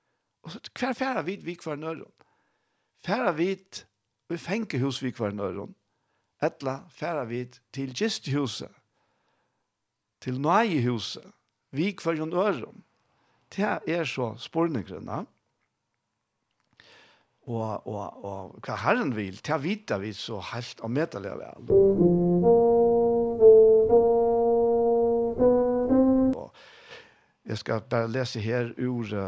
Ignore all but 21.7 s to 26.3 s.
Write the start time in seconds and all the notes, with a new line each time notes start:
21.70 G3
21.97 F3
22.42 A#3
23.39 A3
23.89 A#3
25.38 B3
25.89 C4